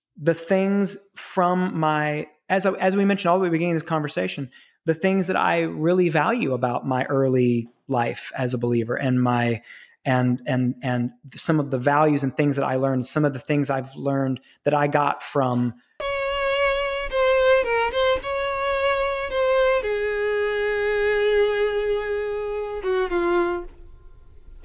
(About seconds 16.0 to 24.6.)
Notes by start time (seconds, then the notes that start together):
16.00 C#5
17.10 C5
17.63 A#4
17.91 C5
18.22 C#5
19.30 C5
19.82 G#4
22.83 F#4
23.10 F4